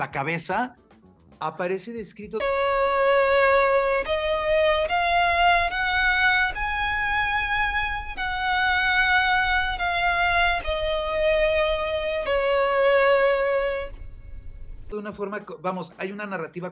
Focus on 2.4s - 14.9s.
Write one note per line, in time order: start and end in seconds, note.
2.40 4.04 C#5
4.06 4.88 D#5
4.88 5.70 F5
5.70 6.52 F#5
6.54 8.16 G#5
8.16 9.78 F#5
9.78 10.60 F5
10.64 12.25 D#5
12.25 13.90 C#5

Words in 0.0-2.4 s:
la cabeza, aparece descrito